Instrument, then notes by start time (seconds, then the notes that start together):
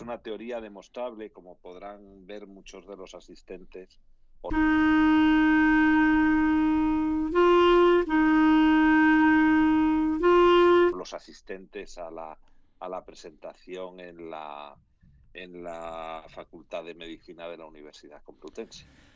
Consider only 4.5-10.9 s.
clarinet
4.51 D#4
7.32 F4
8.06 D#4
10.19 F4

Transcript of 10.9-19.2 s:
los asistentes a la, presentación en la Facultad de Medicina de la Universidad Complutense.